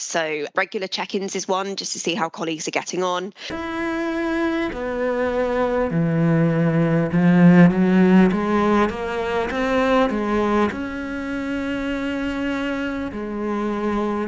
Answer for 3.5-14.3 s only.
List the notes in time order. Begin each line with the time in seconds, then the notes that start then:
3.50 E4
4.72 B3
5.91 E3
7.12 F3
7.70 F#3
8.32 G#3
8.89 A#3
9.51 C4
10.09 G#3
10.71 C#4
13.12 G#3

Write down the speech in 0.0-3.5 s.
So, regular check ins is one, just to see how colleagues are getting on.